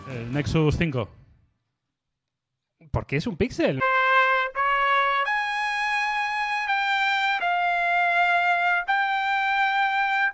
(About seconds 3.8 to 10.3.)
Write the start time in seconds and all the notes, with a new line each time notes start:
3.80 C5
4.55 C#5
5.25 G#5
6.67 G5
7.40 F5
8.87 G5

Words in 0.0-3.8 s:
El Nexus 5. ¿Por qué es un Pixel?